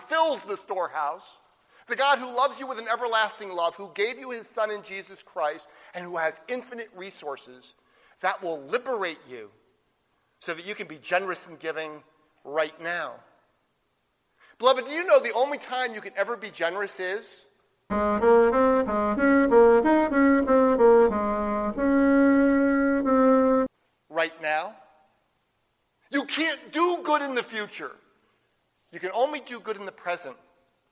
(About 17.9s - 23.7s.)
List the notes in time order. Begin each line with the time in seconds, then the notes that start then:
17.90 G#3
18.20 A#3
18.51 C4
18.87 G#3
19.16 C#4
19.50 A#3
19.83 D#4
20.10 C#4
20.46 C4
20.77 A#3
21.09 G#3
21.76 C#4
23.04 C4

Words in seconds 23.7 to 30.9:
right now? You can't do good in the future. You can only do good in the present.